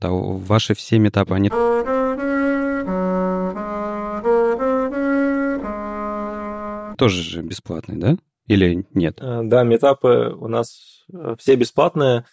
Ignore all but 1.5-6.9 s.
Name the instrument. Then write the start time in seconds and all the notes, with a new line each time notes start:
bassoon
1.50 A#3
1.84 C4
2.16 C#4
2.85 F#3
3.54 G#3
4.22 A#3
4.57 C4
4.90 C#4
5.62 G#3